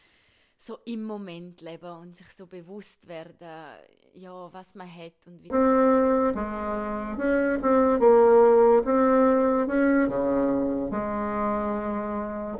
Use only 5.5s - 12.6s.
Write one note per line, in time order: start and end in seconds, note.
5.50 6.33 C4
6.34 7.17 G#3
7.17 7.58 C#4
7.61 7.99 C4
7.99 8.82 A#3
8.84 9.67 C4
9.67 10.08 C#4
10.08 10.90 C#3
10.90 12.57 G#3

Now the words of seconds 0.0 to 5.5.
so im Moment leben und sich so bewusst werden, ja, was man hat und wie